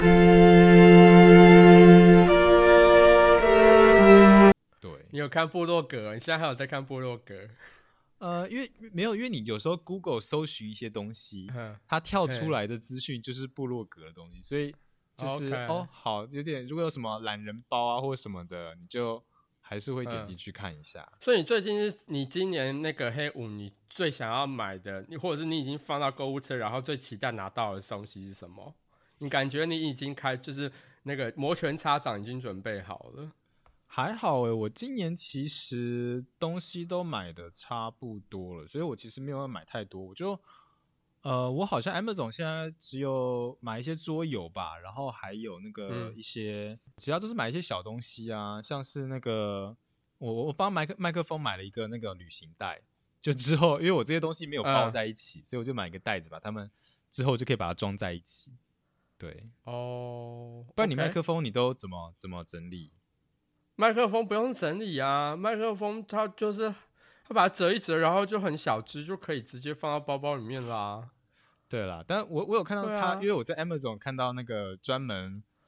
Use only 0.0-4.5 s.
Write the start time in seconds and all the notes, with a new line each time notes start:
0.00 F3 F4 A4 F5
2.27 A#3 A#4 D5
3.39 A3 G4 E5
3.98 G3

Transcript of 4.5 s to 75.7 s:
对你有看部落格？你现在还有在看部落格？呃，因为没有，因为你有时候 Google 搜寻一些东西，它跳出来的资讯就是部落格的东西，所以就是哦，好，有点如果有什么懒人包啊或者什么的，你就还是会点进去看一下。所以你最近是你今年那个黑五，你最想要买的，你或者是你已经放到购物车，然后最期待拿到的东西是什么？你感觉你已经开，就是那个摩拳擦掌，已经准备好了。还好诶，我今年其实东西都买的差不多了，所以我其实没有要买太多。我就 呃，我好像 M 总现在只有买一些桌游吧，然后还有那个一些其他都是买一些小东西啊，像是那个 我我帮麦克麦克风买了一个那个旅行袋，就之后因为我这些东西没有包在一起，所以我就买一个袋子，把它们之后就可以把它装在一起。对哦，不然你麦克风你都怎么怎么整理？麦克风不用整理啊，麦克风它就是它把它折一折，然后就很小只，就可以直接放到包包里面啦。对啦，但我我有看到他，因为我在 Amazon 看到那个专门